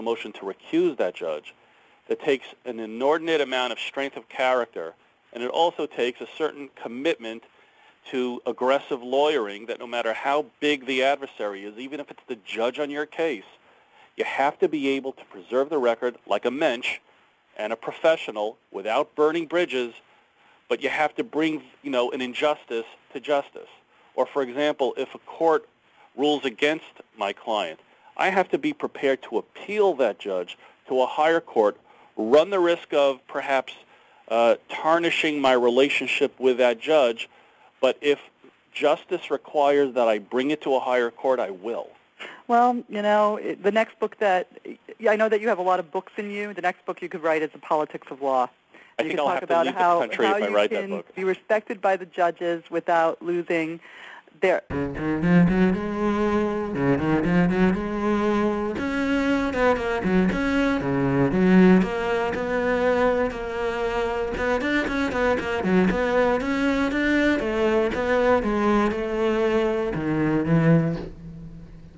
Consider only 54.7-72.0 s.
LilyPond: \new Staff \with { instrumentName = "cello" } { \time 4/4 \tempo 4 = 118 cis8 dis8 f8 fis8 gis2 | cis8 dis8 f8 fis8 gis2 | cis'4. b8 ais8 fis8 cis'4 | cis4 fis4 ais4 b4~ |
b4 ais2 b8 d'8 | cis'8 b8 ais8 fis8 b4 cis'4 | d'4 a4 b4 gis4 | a2 dis4 e4 | }